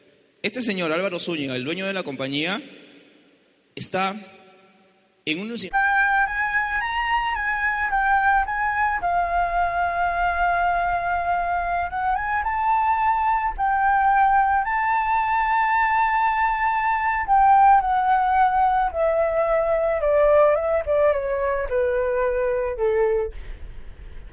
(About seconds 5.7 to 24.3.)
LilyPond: \new Staff \with { instrumentName = "flute" } { \time 4/4 \tempo 4 = 109 g''4 gis''4 ais''4 gis''4 | g''4 gis''4 f''2~ | f''2.~ f''16 fis''8 gis''16~ | gis''16 a''2 g''4.~ g''16~ |
g''16 a''2.~ a''8.~ | a''4 g''4 fis''2 | e''2 d''4 e''8 d''8 | cis''4 b'2 a'4 | }